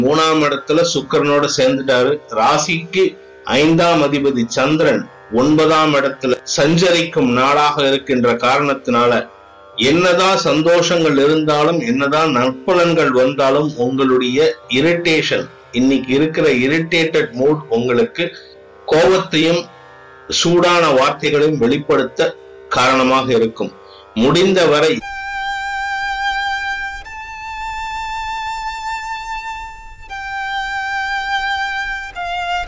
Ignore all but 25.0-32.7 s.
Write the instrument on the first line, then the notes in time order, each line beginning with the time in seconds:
violin
25.00 G5
27.04 A5
30.08 G5
32.15 F5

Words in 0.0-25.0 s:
மூணாம் இடத்துல சுக்கரனோட சேர்ந்துட்டாரு. ராசிக்கு ஐந்தாம் அதிபதி சந்திரன் ஒன்பதாம் இடத்துல சஞ்சரிக்கும் நாளாக இருக்கின்ற காரணத்தினால என்னதான் சந்தோஷங்கள் இருந்தாலும் என்னதான் நற்பலன்கள் வந்தாலும் உங்களுடைய இரிட்டேஷன் இன்னைக்கு இருக்கிற இரிட்டேட்டட் மூட் உங்களுக்கு கோபத்தையும் சூடான வார்த்தைகளையும் வெளிப்படுத்த காரணமாக இருக்கும். முடிந்தவரை